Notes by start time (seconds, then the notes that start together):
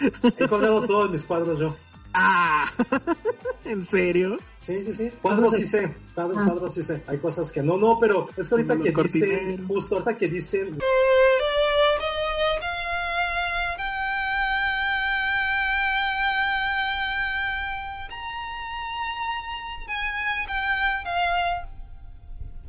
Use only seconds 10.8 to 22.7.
10.80 C5
11.39 D5
12.00 D#5
12.61 F5
13.77 G5
18.10 A#5
19.87 G#5
20.47 G5
21.04 F5